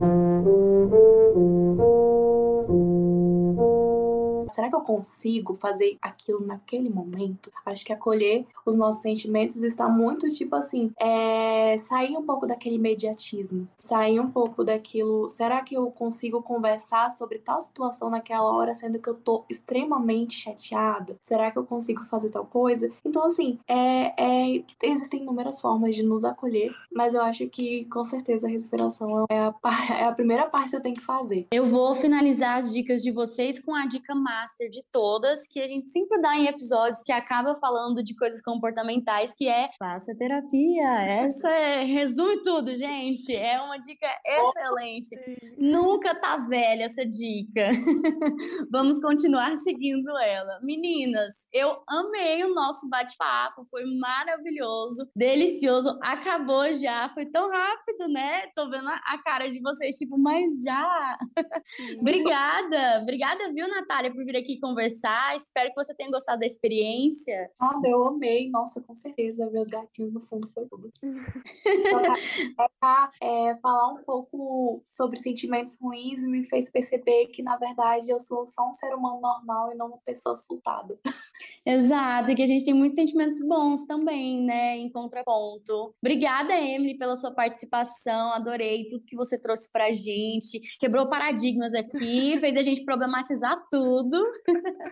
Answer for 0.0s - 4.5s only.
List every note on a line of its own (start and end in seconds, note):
0.00 0.44 F3
0.44 0.88 G3
0.90 1.33 A3
1.33 1.78 F3
1.78 2.68 A#3
2.68 3.57 F3
3.57 4.47 A#3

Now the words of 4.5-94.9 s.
Será que eu consigo fazer aquilo naquele momento? Acho que acolher os nossos sentimentos está muito tipo assim, é, sair um pouco daquele imediatismo, sair um pouco daquilo. Será que eu consigo conversar sobre tal situação naquela hora, sendo que eu tô extremamente chateada? Será que eu consigo fazer tal coisa? Então, assim, é, é, existem inúmeras formas de nos acolher, mas eu acho que com certeza a respiração é a, é a primeira parte que você tem que fazer. Eu vou finalizar as dicas de vocês com a dica master de todas, que a gente sempre dá em episódios que acaba falando de coisas comportamentais, que é faça terapia. Essa é, resume tudo, gente. É uma dica excelente. Oh, Nunca tá velha essa dica. Vamos continuar seguindo ela. Meninas, eu amei o nosso bate-papo, foi maravilhoso, delicioso. Acabou já, foi tão rápido, né? Tô vendo a cara de vocês, tipo, mas já. obrigada, obrigada, viu, Natália, por vir aqui conversar. Espero que você tenha gostado da experiência. Ah, eu amei, nossa, com certeza. Ver os gatinhos no fundo foi tudo. tentar é, falar um pouco sobre sentimentos ruins me fez perceber que, na verdade, eu sou só um ser humano normal e não uma pessoa surtada. Exato, e que a gente tem muitos sentimentos bons também, né, em contraponto. Obrigada, Emily, pela sua participação, adorei tudo que você trouxe pra gente, quebrou paradigmas aqui, fez a gente problematizar tudo.